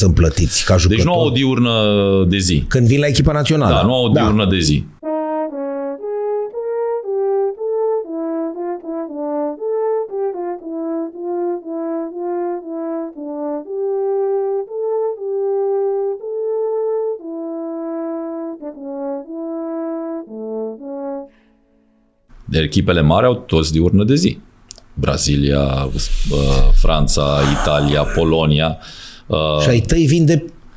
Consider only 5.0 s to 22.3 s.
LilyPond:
\new Staff \with { instrumentName = "horn" } { \time 4/4 \tempo 4 = 118 dis'4 cis'4 gis'4 ais'4 | g'4 a'4 e'4 f'8 e'8 | d'4 a'4 g'8 f'8 e'4 | f'4 e'4 f'4 e'4 |
d'4 g'2 a'4 | g'2 a'2 | e'2~ e'8. d'16 cis'4 | e'2 a4 cis'4 | }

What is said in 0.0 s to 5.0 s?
sunt plătiți ca jucători? Deci nu au o diurnă de zi. Când vin la echipa națională. Da, nu au o diurnă de zi.